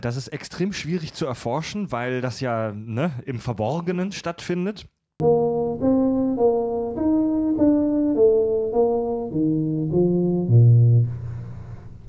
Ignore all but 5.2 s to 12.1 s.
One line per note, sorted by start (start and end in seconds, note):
5.20 5.79 A#3
5.81 6.37 C4
6.37 6.96 A#3
6.96 7.55 D#4
7.57 8.15 D4
8.15 8.72 A3
8.72 9.30 A#3
9.30 9.89 D#3
9.91 10.47 F3
10.47 11.06 A#2